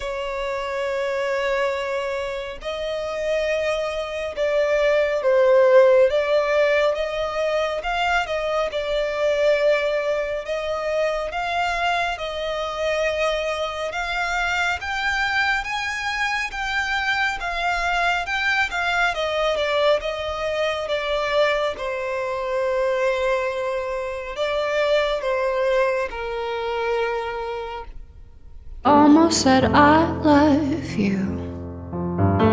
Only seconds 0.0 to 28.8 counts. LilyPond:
\new Staff \with { instrumentName = "violin" } { \time 4/4 \tempo 4 = 69 cis''2. dis''4~ | dis''4 d''4 c''4 d''4 | dis''4 f''8 dis''8 d''2 | dis''4 f''4 dis''2 |
f''4 g''4 gis''4 g''4 | f''4 g''8 f''8 dis''8 d''8 dis''4 | d''4 c''2. | d''4 c''4 ais'2 | }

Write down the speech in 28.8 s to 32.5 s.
almost said I love you.